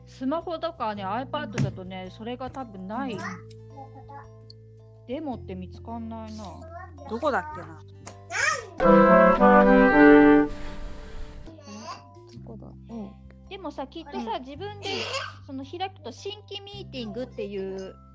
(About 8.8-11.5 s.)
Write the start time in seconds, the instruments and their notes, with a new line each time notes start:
8.80 bassoon E3, clarinet G3, oboe E4, flute C5
9.07 bassoon F#3, clarinet A3
9.37 bassoon G3, clarinet B3, oboe D4, flute B4
9.64 clarinet C4, oboe G4
9.89 bassoon D3, clarinet D4, flute A4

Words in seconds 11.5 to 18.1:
そうだうんでもさ、きっとさ、自分でその開くと新規ミーティングっていう